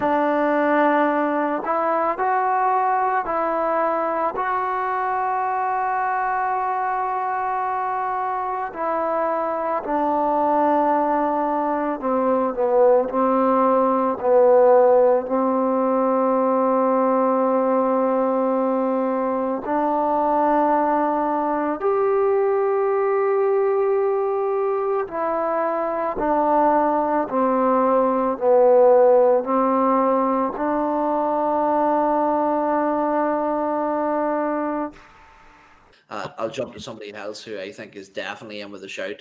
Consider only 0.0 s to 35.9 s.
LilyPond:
\new Staff \with { instrumentName = "trombone" } { \time 4/4 \tempo 4 = 55 d'4. e'8 fis'4 e'4 | fis'1 | e'4 d'2 c'8 b8 | c'4 b4 c'2~ |
c'2 d'2 | g'2. e'4 | d'4 c'4 b4 c'4 | d'1 | }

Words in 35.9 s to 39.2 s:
uh, I'll jump to somebody else who I think is definitely in with a shout